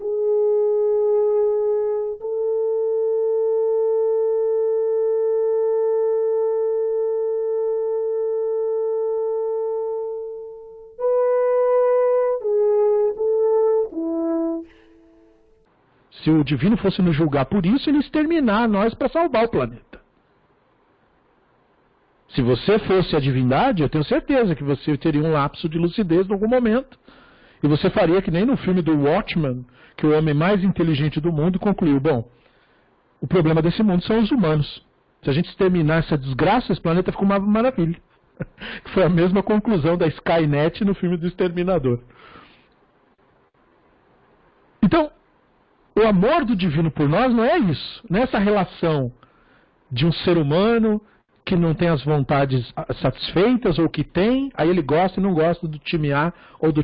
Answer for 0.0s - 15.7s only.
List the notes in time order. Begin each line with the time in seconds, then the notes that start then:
0.00 G#4
2.20 A4
10.98 B4
12.41 G#4
13.16 A4
13.92 E4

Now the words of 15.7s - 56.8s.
Se o divino fosse nos julgar por isso, ele exterminar nós para salvar o planeta. Se você fosse a divindade, eu tenho certeza que você teria um lapso de lucidez em algum momento e você faria que nem no filme do Watchman, que o homem mais inteligente do mundo concluiu: bom, o problema desse mundo são os humanos. Se a gente exterminar essa desgraça, esse planeta fica uma maravilha. Foi a mesma conclusão da Skynet no filme do Exterminador. Então, o amor do divino por nós não é isso. Não é essa relação de um ser humano que não tem as vontades satisfeitas ou que tem, aí ele gosta e não gosta do time A ou do